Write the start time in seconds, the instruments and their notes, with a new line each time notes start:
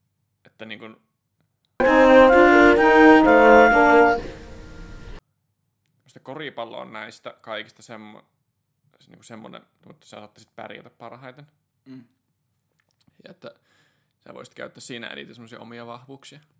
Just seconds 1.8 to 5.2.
1.80 cello C4, saxophone D#4, horn C5, clarinet G#5
2.07 clarinet G5
2.28 cello D4, saxophone F4, clarinet F5
2.52 horn A#4
2.76 cello D#4, saxophone D#4, clarinet G5
3.24 cello A3, horn C5, clarinet F5
3.70 cello A#3, saxophone D4, horn A#4